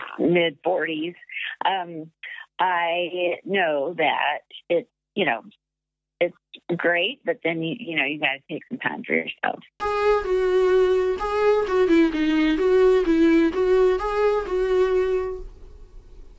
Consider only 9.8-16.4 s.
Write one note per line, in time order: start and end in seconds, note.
9.80 10.24 G#4
10.24 11.17 F#4
11.19 11.65 G#4
11.67 11.87 F#4
11.87 12.11 E4
12.12 12.57 D#4
12.57 13.03 F#4
13.05 13.52 E4
13.53 13.99 F#4
13.99 14.45 G#4
14.46 15.39 F#4